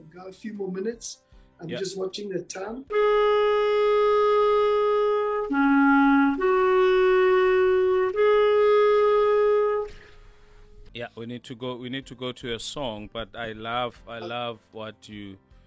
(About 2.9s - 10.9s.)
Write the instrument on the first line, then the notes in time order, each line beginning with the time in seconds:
clarinet
2.90 G#4
5.49 C#4
6.37 F#4
8.13 G#4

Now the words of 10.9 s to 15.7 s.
Yeah, we need to go. We need to go to a song, but I love, I love what you,